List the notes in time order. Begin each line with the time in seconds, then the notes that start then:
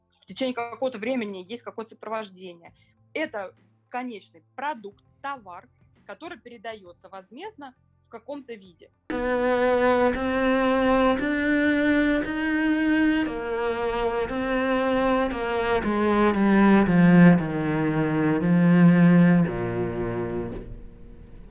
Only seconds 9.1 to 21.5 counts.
9.10 B3
10.14 C4
11.19 D4
12.24 D#4
13.26 A#3
14.29 C4
15.31 A#3
15.84 G#3
16.34 G3
16.87 F3
17.39 D#3
18.41 F3
19.47 A#2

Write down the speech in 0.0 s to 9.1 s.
в течение какого-то времени есть какое-то сопровождение. Это конечный продукт, товар, который передается возмездно в каком-то виде.